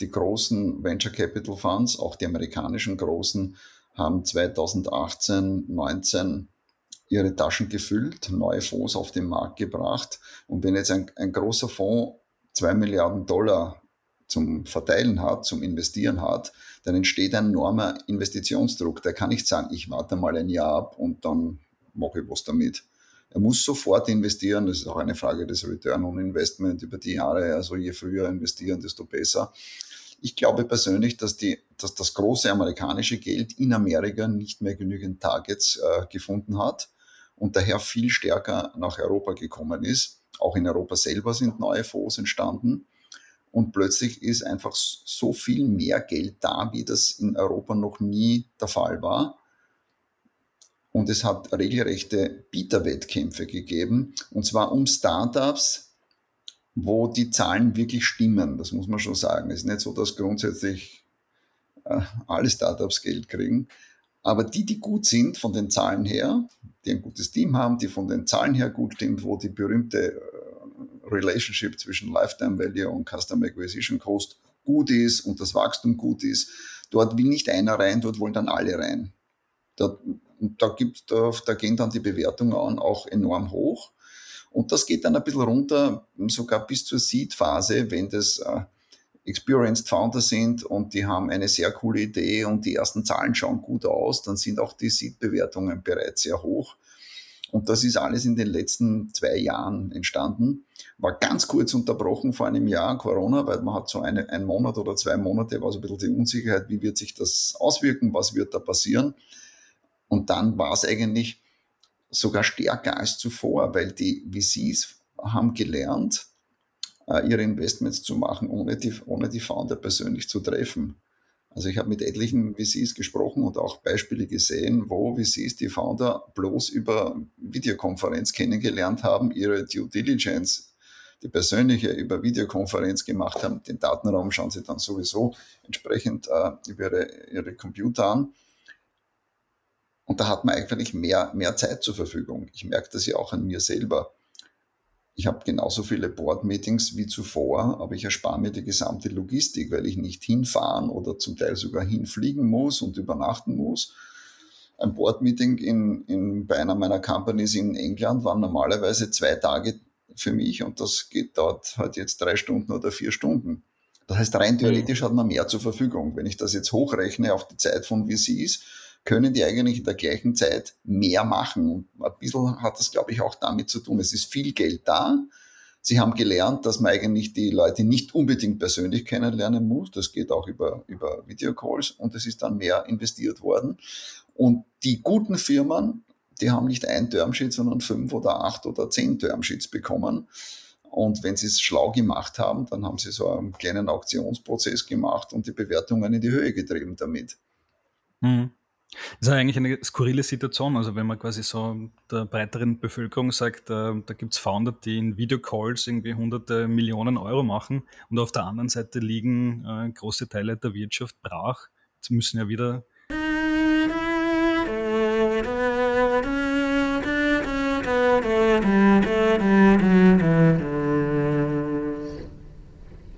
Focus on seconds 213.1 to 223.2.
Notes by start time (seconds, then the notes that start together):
213.10 D#4
213.89 E4
214.66 A3
215.44 B3
216.23 C#4
217.04 D4
217.44 C#4
217.84 B3
218.22 A3
218.63 G3
219.05 A3
219.40 G3
219.80 F#3
220.21 E3
220.59 D3